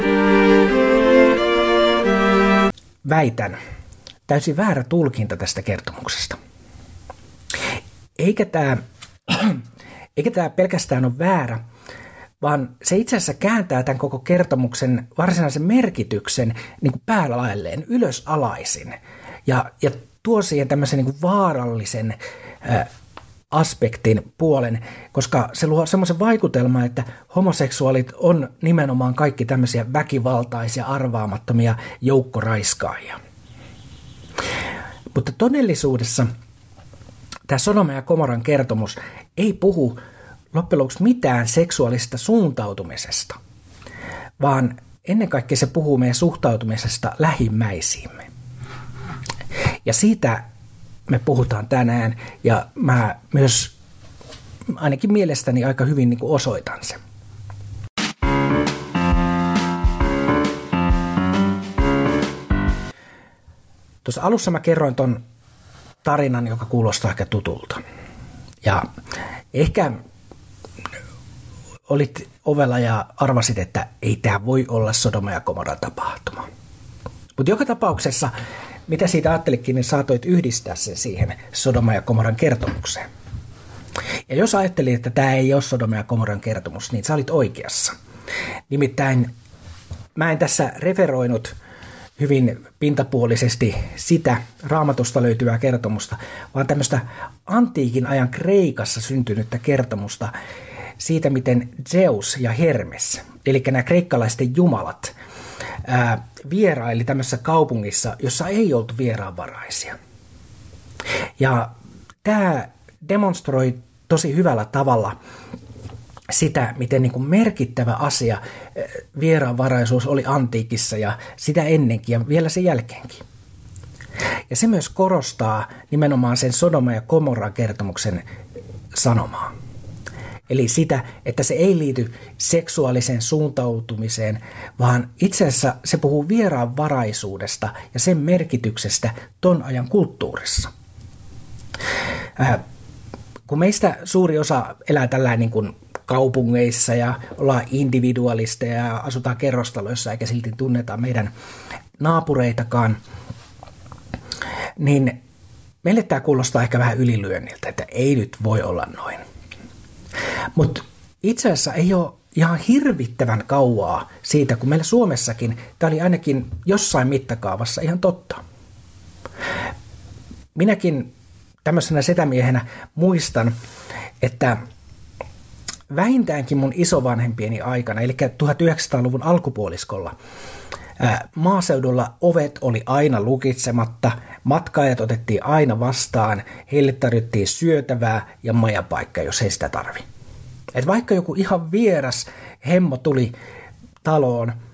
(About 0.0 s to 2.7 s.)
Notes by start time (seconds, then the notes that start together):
0.00 G3 D4 G4 A#4
0.67 A3 C4 C5
1.04 F4
1.35 A#3 D5
2.03 G3 G4 E5